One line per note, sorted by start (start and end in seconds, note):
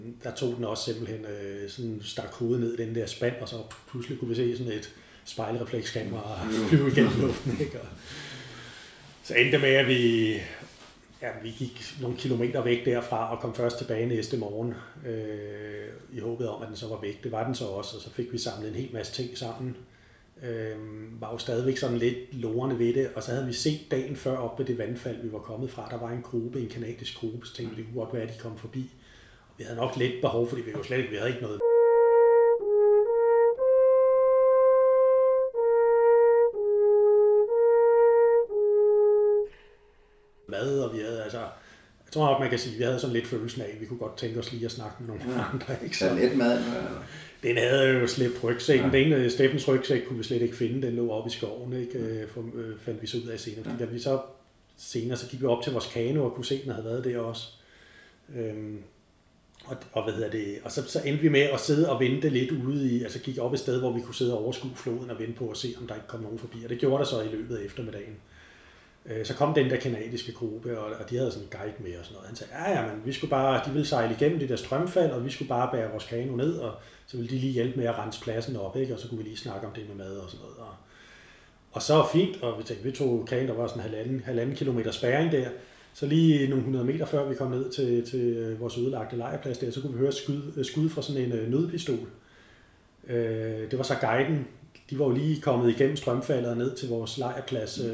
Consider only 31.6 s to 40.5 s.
31.60 32.58 A#4
32.60 33.05 G#4
33.05 33.54 A#4
33.57 35.53 C5
35.53 36.52 A#4
36.53 37.47 G#4
37.47 38.46 A#4
38.49 39.47 G#4